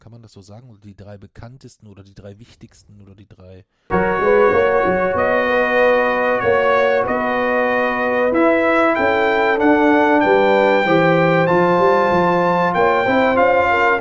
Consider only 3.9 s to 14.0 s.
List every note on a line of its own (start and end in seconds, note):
3.90 4.20 F#3
3.90 8.31 F#4
3.90 4.22 A#4
3.90 5.16 C#5
4.20 4.51 G#3
4.20 4.51 B4
4.51 4.84 A#3
4.51 5.46 C#5
4.85 5.14 F#3
5.14 6.40 B3
5.14 6.40 D#5
5.48 6.42 B4
6.40 7.06 A#3
6.40 7.03 C#5
7.03 8.31 B3
7.03 8.92 B4
7.03 8.33 D#5
8.31 8.95 E4
8.31 9.57 E4
8.31 8.95 E5
8.95 9.61 C#4
8.95 10.22 A4
8.95 9.58 G5
9.57 10.83 D4
9.57 10.24 D4
9.57 10.20 F#5
10.20 10.85 G3
10.20 10.85 B4
10.20 11.46 G5
10.85 11.48 E3
10.85 11.47 G4
10.85 12.75 C5
11.46 11.79 F3
11.46 13.05 F4
11.46 12.73 A5
11.79 12.10 G3
12.11 12.74 F3
12.74 13.06 A#3
12.74 13.05 C#5
12.74 13.37 G5
13.05 13.37 C4
13.05 13.35 E4
13.05 13.68 C5
13.35 14.01 C#4
13.35 13.98 F4
13.35 14.00 F5
13.70 14.01 A#4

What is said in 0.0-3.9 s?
Kann man das so sagen? Oder die drei bekanntesten oder die drei wichtigsten oder die drei,